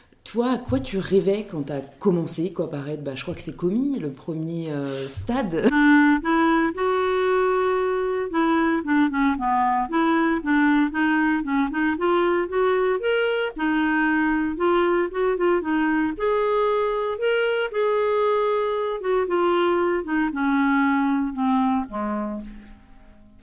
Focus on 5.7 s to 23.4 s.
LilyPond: \new Staff \with { instrumentName = "clarinet" } { \time 4/4 \tempo 4 = 115 d'4 e'4 fis'2~ | fis'4 e'4 d'8 cis'8 b4 | e'4 d'4 dis'4 cis'8 dis'8 | f'4 fis'4 ais'4 dis'4~ |
dis'4 f'4 fis'8 f'8 dis'4 | gis'2 ais'4 gis'4~ | gis'4. fis'8 f'4. dis'8 | cis'2 c'4 gis4 | }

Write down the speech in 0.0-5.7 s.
Toi, à quoi tu rêvais quand t'as commencé quoi paraître bah, Je crois que c'est commis, le premier euh, stade.